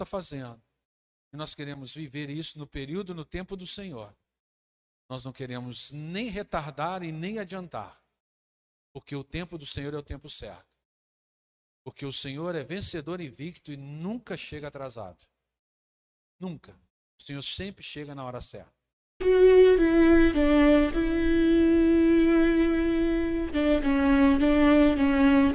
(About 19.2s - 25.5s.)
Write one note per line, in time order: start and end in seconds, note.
19.21 19.78 F#4
19.78 20.34 E4
20.34 20.92 D4
20.93 23.53 E4
23.53 23.82 D4
23.82 24.39 C#4
24.39 24.96 D4
24.96 25.54 C#4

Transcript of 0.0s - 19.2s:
fazendo. E nós queremos viver isso no período, no tempo do Senhor. Nós não queremos nem retardar e nem adiantar. Porque o tempo do Senhor é o tempo certo. Porque o Senhor é vencedor invicto e nunca chega atrasado. Nunca. O Senhor sempre chega na hora certa.